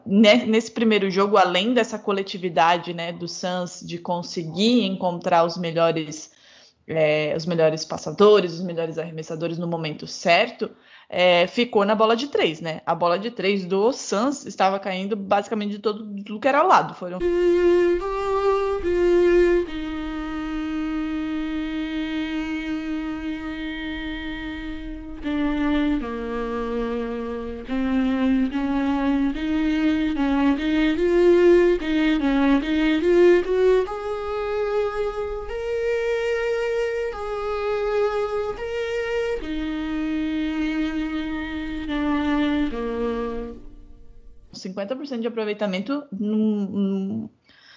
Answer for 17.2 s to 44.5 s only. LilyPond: \new Staff \with { instrumentName = "viola" } { \time 4/4 \tempo 4 = 73 f'4 g'4 f'4 dis'4~ | dis'1~ | dis'4.~ dis'16 d'4 ais4~ ais16~ | ais8. c'4 cis'4 dis'4 cis'16~ |
cis'16 dis'8 f'4 dis'8 cis'8 dis'8 f'8 fis'16~ | fis'16 gis'2 ais'4.~ ais'16~ | ais'16 gis'4.~ gis'16 ais'4 dis'4~ | dis'2 d'4 ais4 | }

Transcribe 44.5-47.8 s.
50% de aproveitamento num, num,